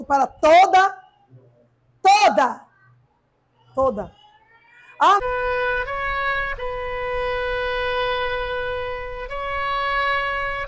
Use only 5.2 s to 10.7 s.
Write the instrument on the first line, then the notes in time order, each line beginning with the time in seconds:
oboe
5.20 B4
5.86 C#5
6.57 B4
9.29 C#5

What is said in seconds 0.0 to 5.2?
para toda, toda, toda. Ah,